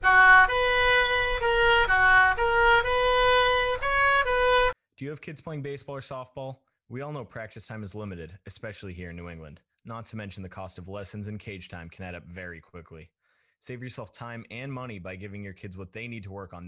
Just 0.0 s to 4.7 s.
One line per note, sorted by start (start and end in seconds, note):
0.03 0.47 F#4
0.47 1.40 B4
1.40 1.87 A#4
1.87 2.35 F#4
2.37 2.83 A#4
2.83 3.78 B4
3.81 4.25 C#5
4.25 4.72 B4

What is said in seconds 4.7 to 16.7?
Do you have kids playing baseball or softball? We all know practice time is limited, especially here in New England. Not to mention the cost of lessons and cage time can add up very quickly. Save yourself time and money by giving your kids what they need to work on